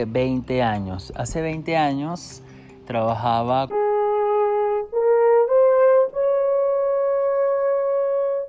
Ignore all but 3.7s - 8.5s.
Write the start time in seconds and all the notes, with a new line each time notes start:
3.70 G#4
4.92 A#4
5.47 C5
6.13 C#5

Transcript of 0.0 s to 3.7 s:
20 años. Hace 20 años trabajaba